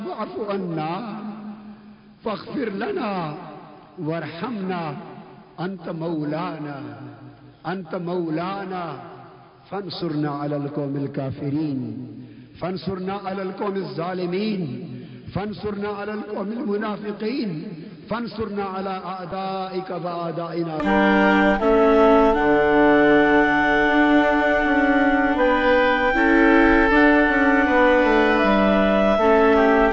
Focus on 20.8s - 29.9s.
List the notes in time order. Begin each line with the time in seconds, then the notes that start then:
20.80 G3 D4 G5
20.86 A#4
21.58 A3 C#4 A4 E5
22.33 D3 D4 F#5
23.86 D4
24.64 C#4
25.35 B3 B4 G5
26.13 C#4 E4 A4
26.89 D4 F#5
27.28 C#4
27.65 B3 B4
28.03 A3
28.37 G3 E5
29.17 A3 C#4 A4
29.56 G4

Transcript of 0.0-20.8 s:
واعف عنا فاغفر لنا وارحمنا أنت مولانا أنت مولانا، فانصرنا على القوم الكافرين، فانصرنا على القوم الظالمين، فانصرنا على القوم المنافقين، فانصرنا على أعدائك وأعدائنا